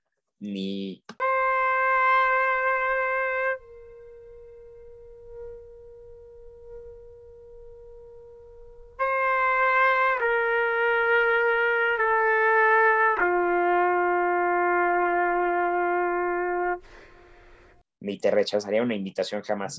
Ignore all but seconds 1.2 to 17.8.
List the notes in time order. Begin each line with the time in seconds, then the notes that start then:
1.20 C5
3.59 A#4
8.98 C5
10.20 A#4
11.98 A4
13.20 F4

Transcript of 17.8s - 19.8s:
ni te rechazaría una invitación jamás.